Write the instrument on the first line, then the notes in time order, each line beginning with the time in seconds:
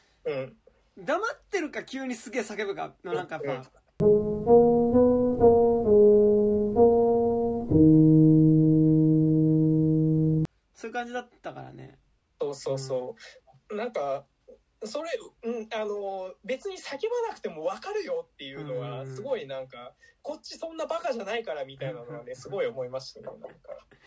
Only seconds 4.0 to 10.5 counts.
tuba
4.00 G#3
4.46 A#3
4.92 B3
5.40 A#3
5.84 G#3
6.75 A#3
7.70 D#3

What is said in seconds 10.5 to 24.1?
そういう感じだったからねそうそうそう。なんか、それ、うん、あの、別に叫ばなくてもわかるよっていうのうは、んすごいなんか、こっちそんなバカじゃないからみたいなのはね、すごい思いましたね、なんか。